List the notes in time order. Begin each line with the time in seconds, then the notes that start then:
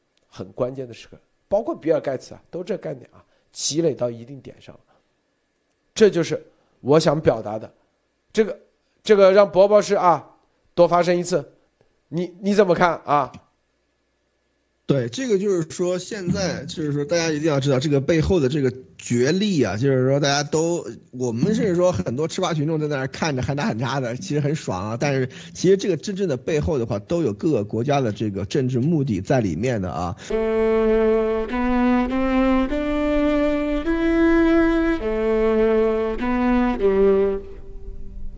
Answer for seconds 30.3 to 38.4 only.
30.30 A3
31.50 B3
32.09 C4
32.69 D4
33.85 E4
35.00 A3
36.19 B3
36.79 G3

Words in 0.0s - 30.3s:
很关键的时刻。包括比尔盖茨啊，都这概念啊，积累到一定点上了。这就是我想表达的，这个这个让博博士啊多发生一次，你你怎么看啊？对，这个就是说，现在就是说，大家一定要知道这个背后的这个角力啊，就是说，大家都我们甚至说很多吃瓜群众在那儿看着喊打喊杀的，其实很爽啊。但是其实这个真正的背后的话，都有各个国家的这个政治目的在里面的啊。